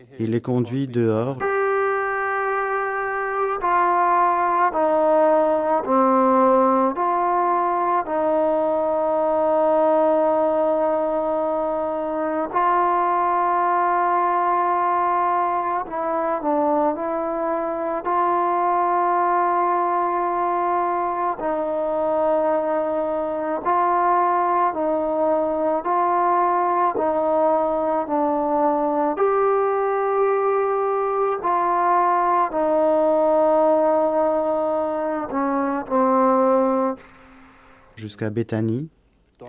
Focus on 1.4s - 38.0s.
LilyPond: \new Staff \with { instrumentName = "trombone" } { \time 4/4 \tempo 4 = 54 g'2 f'4 dis'4 | c'4 f'4 dis'2~ | dis'2 f'2~ | f'4 e'8 d'8 e'4 f'4~ |
f'2 dis'2 | f'4 dis'4 f'4 dis'4 | d'4 g'2 f'4 | dis'2~ dis'8 cis'8 c'4 | }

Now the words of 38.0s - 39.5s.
jusqu'à Béthanie,